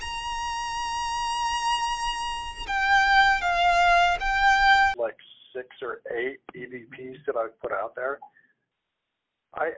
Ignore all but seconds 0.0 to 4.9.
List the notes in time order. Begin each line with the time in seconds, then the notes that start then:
0.00 A#5
2.67 G5
3.41 F5
4.20 G5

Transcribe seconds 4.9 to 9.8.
like six or eight EVPs that I've put out there. I,